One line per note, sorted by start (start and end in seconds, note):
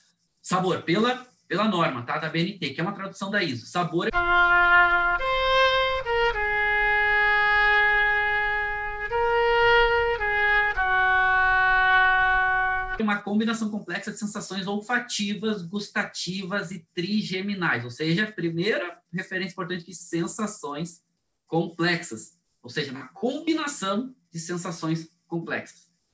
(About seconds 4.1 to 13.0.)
4.12 5.19 F4
5.19 6.02 C5
6.05 6.33 A#4
6.33 9.10 G#4
9.10 10.18 A#4
10.18 10.74 G#4
10.75 12.97 F#4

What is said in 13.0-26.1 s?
uma combinação complexa de sensações olfativas, gustativas e trigeminais, ou seja, a primeira referência importante que sensações complexas, ou seja, uma combinação de sensações complexas.